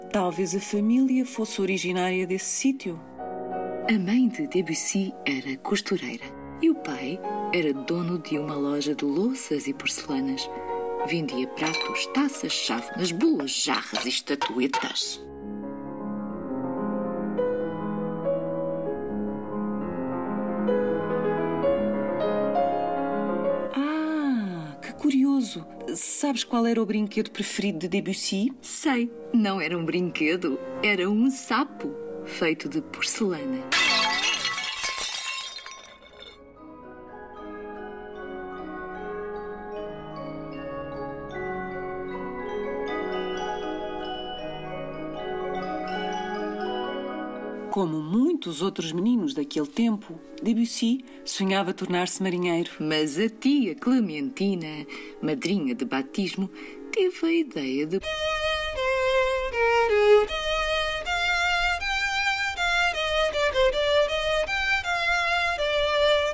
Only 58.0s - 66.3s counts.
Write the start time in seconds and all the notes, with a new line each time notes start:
58.03 D#5
58.75 C5
59.52 A#4
59.89 G#4
60.28 D#5
61.05 F5
61.80 G5
62.56 F5
62.93 D#5
63.33 D5
63.53 C5
63.72 D5
64.08 D#5
64.46 G5
64.83 F5
65.57 D5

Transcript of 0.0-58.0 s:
talvez a família fosse originária desse sítio. A mãe de Debussy era costureira e o pai era dono de uma loja de louças e porcelanas. Vendia pratos, taças, chávenas, boas, jarras e estatuetas. Sabes qual era o brinquedo preferido de Debussy? Sei, não era um brinquedo, era um sapo feito de porcelana. Como muitos outros meninos daquele tempo, Debussy sonhava tornar-se marinheiro. Mas a tia Clementina, madrinha de batismo, teve a ideia de